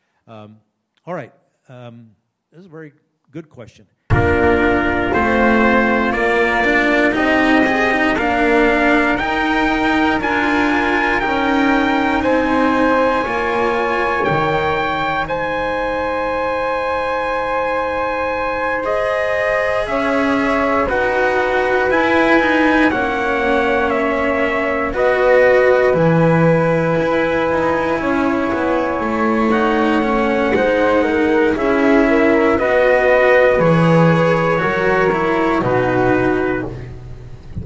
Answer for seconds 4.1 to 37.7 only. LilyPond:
<<
  \new Staff \with { instrumentName = "trumpet" } { \time 4/4 \tempo 4 = 59 ais'4 c''4 d''4 dis''4 | f''4 g''4 gis''4 g''4 | gis''2 g''4 gis''4~ | gis''2~ gis''8 dis''4 e''8~ |
e''8 fis''4 gis''4 fis''4 e''8~ | e''8 dis''4 gis''2~ gis''8~ | gis''4 fis''2 e''4 | dis''4 cis''2 b'4 | }
  \new Staff \with { instrumentName = "flute" } { \time 4/4 f'2. g'4 | ais'1 | c''4 cis''2 c''4~ | c''2.~ c''8 cis''8~ |
cis''8 b'2 cis''4.~ | cis''8 b'2. cis''8~ | cis''2 c''8 ais'8 gis'8 ais'8 | b'2 ais'4 fis'4 | }
  \new Staff \with { instrumentName = "cello" } { \time 4/4 d'4 c'4 ais8 d'8 dis'8 gis'16 dis'16 | d'4 dis'4 f'4 dis'4~ | dis'4 f'4 dis'2~ | dis'2~ dis'8 gis'4.~ |
gis'8 fis'4 e'8 dis'8 cis'4.~ | cis'8 fis'4 e'2~ e'8~ | e'4 dis'8 cis'8 dis'4 e'4 | fis'4 gis'4 fis'8 e'8 dis'4 | }
  \new Staff \with { instrumentName = "double bass" } { \time 4/4 ais4 a4 ais4 c'4 | ais4 dis'4 d'4 cis'4 | c'4 ais4 dis4 gis4~ | gis2.~ gis8 cis'8~ |
cis'8 dis'4 e'4 ais4.~ | ais8 b4 e4 e'8 dis'8 cis'8 | b8 a4. gis4 cis'4 | b4 e4 fis4 b,4 | }
>>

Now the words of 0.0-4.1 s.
Um, all right. Um, this is a very good question.